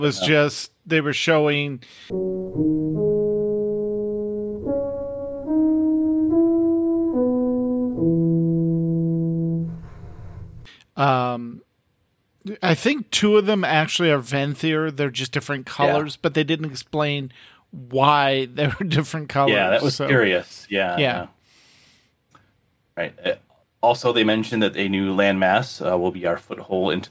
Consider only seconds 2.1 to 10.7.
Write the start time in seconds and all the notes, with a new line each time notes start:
2.10 F#3
2.55 D#3
2.94 G#3
4.65 C#4
5.46 D#4
6.30 E4
7.13 B3
7.97 E3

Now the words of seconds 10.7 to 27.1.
Um, I think two of them actually are Venthyr. They're just different colors, but they didn't explain why they were different colors. Yeah, that was so- curious. Yeah. Yeah. Right. Uh, also, they mentioned that a new landmass uh, will be our foothold into